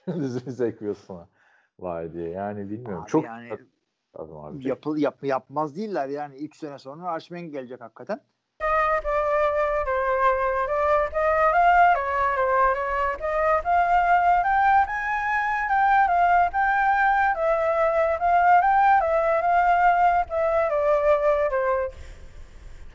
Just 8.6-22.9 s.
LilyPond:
\new Staff \with { instrumentName = "flute" } { \time 4/4 \tempo 4 = 144 dis''4 d''2 c''4~ | c''4 d''4 dis''4 f''4 | cis''4 c''4 cis''4 dis''4 | f''2 g''4 gis''4~ |
gis''4 g''4 f''4 g''4~ | g''4 e''2 f''4 | g''4 e''4 f''2 | e''4 d''2 c''4 | }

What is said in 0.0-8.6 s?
Zach Wilson'a var diye. Yani bilmiyorum. Abi Çok yani lazım abi. yapı, yap, yapmaz değiller yani 3 sene sonra Archman gelecek hakikaten.